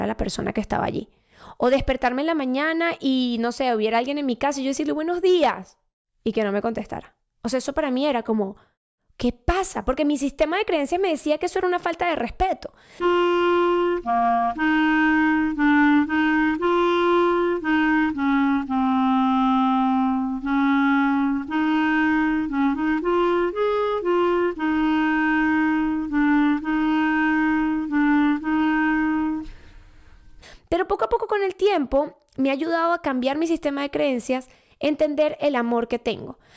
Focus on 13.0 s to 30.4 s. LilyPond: \new Staff \with { instrumentName = "clarinet" } { \time 4/4 \tempo 4 = 117 f'2 ais4 dis'4~ | dis'4 d'4 dis'4 f'4~ | f'4 dis'4 cis'4 c'4~ | c'2~ c'8 cis'4.~ |
cis'8 dis'2 cis'8 dis'8 f'8~ | f'8 gis'4 f'4 dis'4.~ | dis'4. d'4 dis'4.~ | dis'4 d'4 dis'2 | }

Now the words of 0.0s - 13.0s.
la persona que estaba allí. O despertarme en la mañana y, no sé, hubiera alguien en mi casa y yo decirle buenos días y que no me contestara. O sea, eso para mí era como, ¿qué pasa? Porque mi sistema de creencias me decía que eso era una falta de respeto.